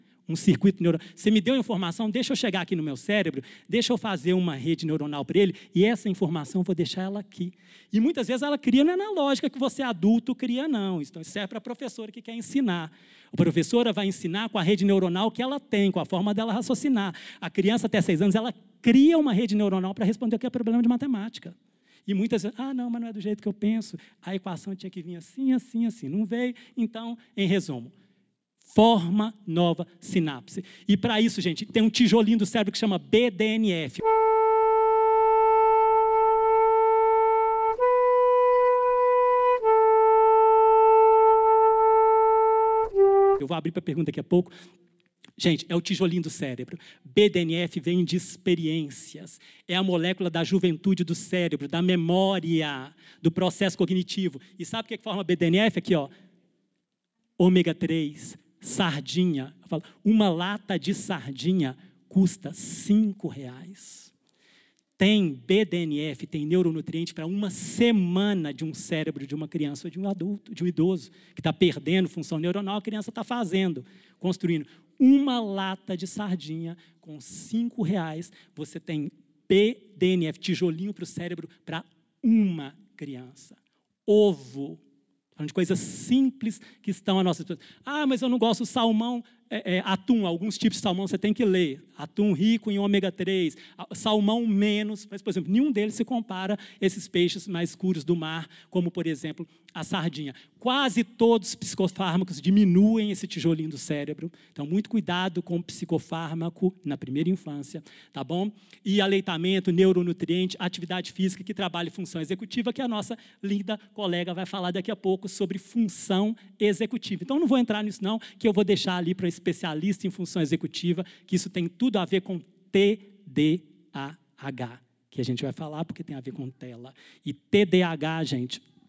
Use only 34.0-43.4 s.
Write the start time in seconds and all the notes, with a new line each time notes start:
34.00 A4
37.77 B4
39.59 A4
42.90 G4